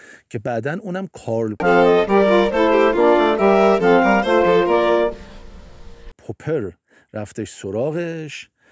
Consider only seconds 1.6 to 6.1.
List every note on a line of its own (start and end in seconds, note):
1.60 2.03 F3
1.60 2.06 C4
1.60 2.07 A4
1.60 1.83 F5
1.84 2.05 D#5
2.06 2.50 G3
2.06 2.25 G4
2.06 2.52 A#4
2.06 2.50 D5
2.25 2.47 F4
2.50 2.94 A3
2.50 2.94 E4
2.50 2.72 A4
2.50 2.94 C5
2.72 2.92 G4
2.92 3.16 A#3
2.92 3.36 D4
2.92 3.36 F4
2.92 3.37 D5
3.18 3.39 A3
3.36 3.79 G3
3.36 3.78 G4
3.36 3.80 A#4
3.36 3.80 E5
3.78 4.01 F3
3.78 4.22 C4
3.78 4.02 A4
3.78 4.24 F5
4.02 4.24 G3
4.02 4.22 A#4
4.22 4.44 A3
4.22 5.10 F4
4.22 4.44 C5
4.22 4.67 C5
4.44 4.65 F3
4.44 4.66 A4
4.66 5.10 A#3
4.66 5.09 A#4
4.66 5.12 D5